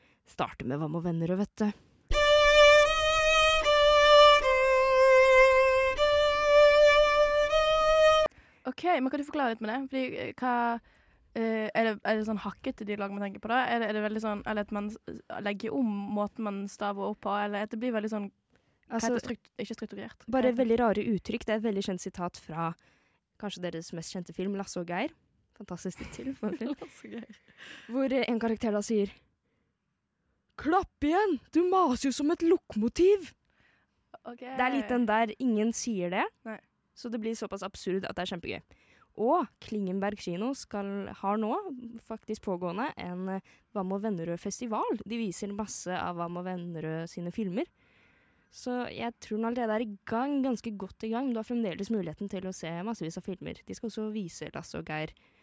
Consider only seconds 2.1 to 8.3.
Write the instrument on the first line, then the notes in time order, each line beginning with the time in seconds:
violin
2.13 D5
2.85 D#5
3.64 D5
4.41 C5
5.97 D5
7.49 D#5